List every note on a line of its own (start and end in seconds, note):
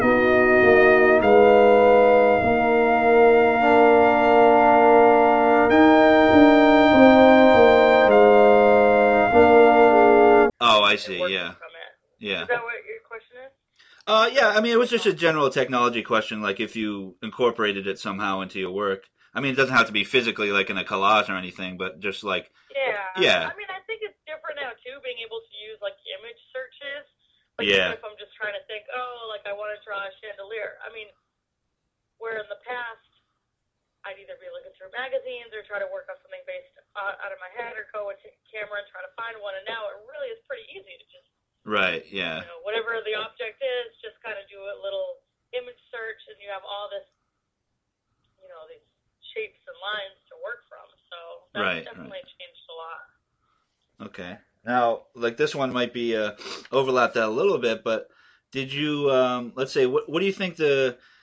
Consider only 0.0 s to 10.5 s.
0.00 0.61 B3
0.00 3.60 D#4
0.00 1.22 F#4
0.00 1.20 D#5
0.63 1.21 A#3
1.21 2.41 G#3
1.21 2.40 B4
1.21 5.69 F5
2.40 5.69 A#3
2.40 6.90 A#4
3.60 5.70 D4
5.69 6.29 D#4
5.69 9.30 D#4
5.69 8.09 G5
6.32 6.92 D4
6.91 7.53 C4
6.91 9.30 C5
7.53 8.06 A#3
8.06 9.26 G#3
8.06 10.50 F5
9.31 10.50 A#3
9.31 10.50 D4
9.31 9.89 A#4
9.89 10.49 G#4